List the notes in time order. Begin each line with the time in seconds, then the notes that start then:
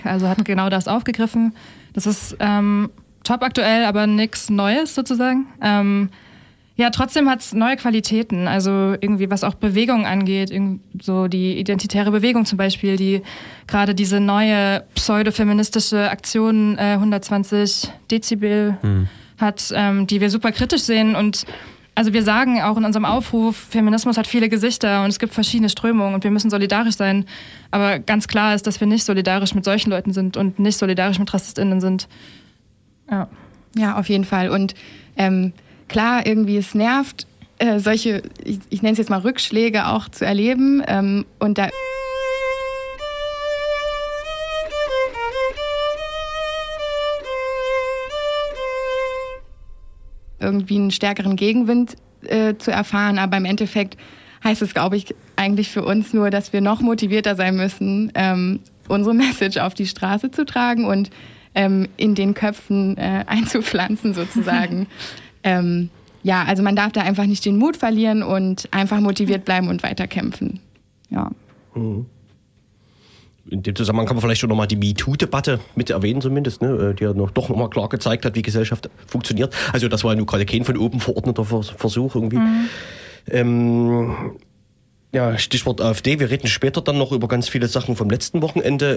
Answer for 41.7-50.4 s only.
41.70 C5
42.99 D5
44.24 D#5
44.71 D5
44.88 C5
45.13 A#4
45.31 C5
45.56 D5
45.96 D#5
46.78 D5
47.24 C5
48.09 D5
48.55 C5